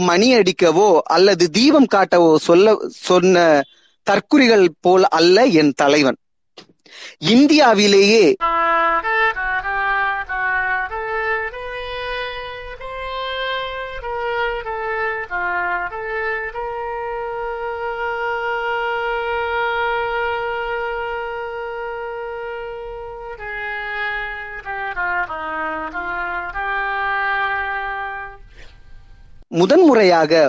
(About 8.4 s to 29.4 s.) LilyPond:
\new Staff \with { instrumentName = "oboe" } { \time 4/4 \tempo 4 = 96 e'4 a'8 fis'8 g'4 fis'4 | a'4 b'2 c''4~ | c''4 ais'4 a'4 f'4 | a'4 ais'2.~ |
ais'1~ | ais'1 | gis'2 g'8 f'8 dis'4 | f'4 g'2. | }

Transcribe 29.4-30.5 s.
முதன்முறையாக